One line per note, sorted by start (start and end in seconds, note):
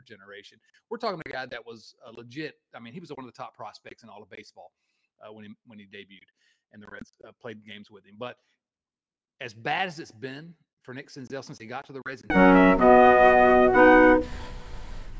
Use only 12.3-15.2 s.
12.30 12.77 F#3
12.30 12.76 C#4
12.30 12.77 A#4
12.30 12.53 F#5
12.54 12.77 E5
12.76 13.71 B2
12.76 13.70 B3
12.76 14.18 F#4
12.76 13.72 D#5
13.72 14.20 B3
13.72 14.20 D#4
13.72 14.19 F#5